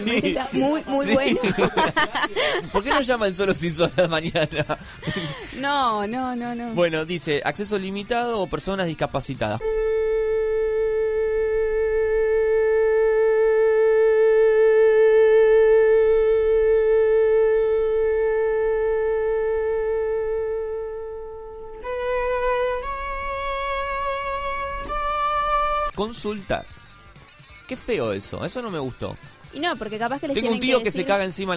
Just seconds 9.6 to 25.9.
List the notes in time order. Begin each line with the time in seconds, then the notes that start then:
9.60 A4
21.83 B4
22.82 C#5
24.88 D5